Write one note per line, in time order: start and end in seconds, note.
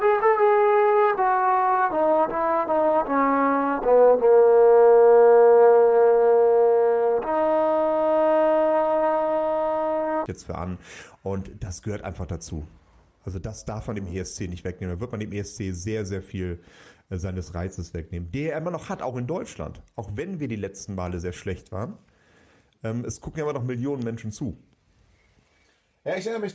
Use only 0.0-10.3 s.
0.00 0.19 G#4
0.21 0.38 A4
0.38 1.14 G#4
1.17 1.91 F#4
1.91 2.29 D#4
2.29 2.67 E4
2.67 3.05 D#4
3.06 3.81 C#4
3.83 4.18 B3
4.18 7.22 A#3
7.23 10.26 D#4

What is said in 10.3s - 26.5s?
jetzt für an und das gehört einfach dazu. Also das darf man dem ESC nicht wegnehmen. Da wird man dem ESC sehr, sehr viel äh, seines Reizes wegnehmen, der er immer noch hat, auch in Deutschland. Auch wenn wir die letzten Male sehr schlecht waren. Ähm, es gucken ja immer noch Millionen Menschen zu. Ja, ich erinnere mich